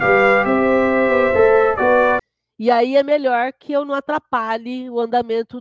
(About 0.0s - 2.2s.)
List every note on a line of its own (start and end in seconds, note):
0.00 0.45 G3
0.00 1.33 G4
0.00 0.45 B4
0.00 0.44 F5
0.45 1.08 C4
0.45 1.79 C5
0.45 1.76 E5
1.08 1.31 B3
1.34 1.78 A3
1.34 1.78 A4
1.76 2.20 B3
1.76 2.20 F#4
1.76 2.20 B4
1.76 2.20 D5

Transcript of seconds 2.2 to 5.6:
E aí é melhor que eu não atrapalhe o andamento